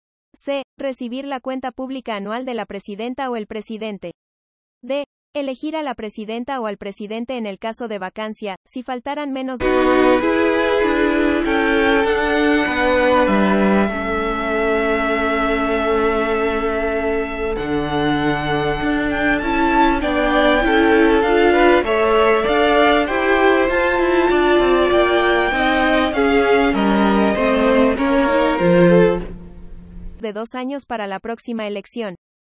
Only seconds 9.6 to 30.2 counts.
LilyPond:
<<
  \new Staff \with { instrumentName = "violin" } { \time 4/4 \tempo 4 = 98 b'2. g''4 | fis''2 e''2~ | e''1~ | e''4 fis''2~ fis''8 g''8 |
a''4 g''2 f''4 | e''4 f''4 g''4 a''4~ | a''4 g''2 f''4 | dis''2 cis''4 c''4 | }
  \new Staff \with { instrumentName = "violin" } { \time 4/4 fis'4 gis'2 a'4~ | a'4 b'2 a'4~ | a'1~ | a'1~ |
a'4 d''4 a'4. b'8 | cis''4 d''4 c''2 | d''2 dis''4 gis'4 | ais'4 c''4 ais'4. a'8 | }
  \new Staff \with { instrumentName = "viola" } { \time 4/4 dis'4 e'2. | d'2. cis'4~ | cis'1~ | cis'4 d'2. |
e'4 d'4 e'4 f'4 | a'2 g'4 f'4~ | f'2 dis'4 cis'4~ | cis'4 c'4 cis'8 dis'8 f'4 | }
  \new Staff \with { instrumentName = "cello" } { \time 4/4 b4 e'4 d'4 cis'4 | d'4 b4 g4 a4~ | a1~ | a4 d2 d'4 |
cis'4 b4 cis'4 d'4 | a4 d'4 e'4 f'8 e'8 | d'8 c'8 ais4 c'4 cis'4 | g4 a4 ais4 f4 | }
>>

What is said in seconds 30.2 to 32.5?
de dos años para la próxima elección.